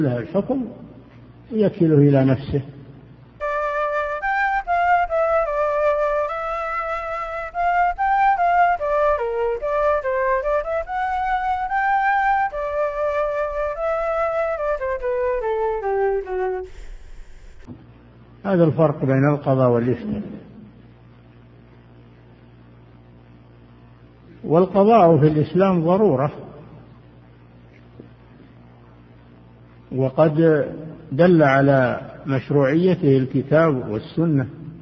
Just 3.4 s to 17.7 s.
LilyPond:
\new Staff \with { instrumentName = "flute" } { \time 4/4 \tempo 4 = 145 d''2 g''4 f''4 | e''4 d''2 e''4~ | e''2 f''4 g''4 | f''4 d''4 ais'4 d''4 |
c''4 d''8 e''8 fis''2 | g''2 d''2~ | d''4 e''2 d''8 c''8 | b'4 a'4 g'4 fis'4 | }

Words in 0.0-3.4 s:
له الحكم ويكله إلى نفسه.